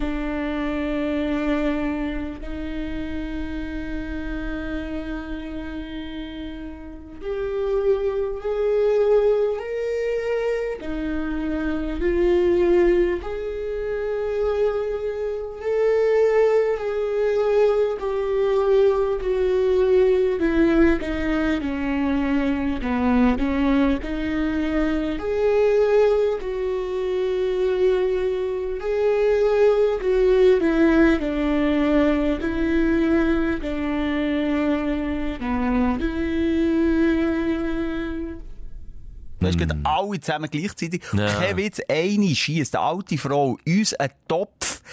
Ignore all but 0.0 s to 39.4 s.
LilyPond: \new Staff \with { instrumentName = "viola" } { \time 4/4 \tempo 4 = 50 d'2 dis'2~ | dis'2 g'4 gis'4 | ais'4 dis'4 f'4 gis'4~ | gis'4 a'4 gis'4 g'4 |
fis'4 e'8 dis'8 cis'4 b8 cis'8 | dis'4 gis'4 fis'2 | gis'4 fis'8 e'8 d'4 e'4 | d'4. b8 e'2 | }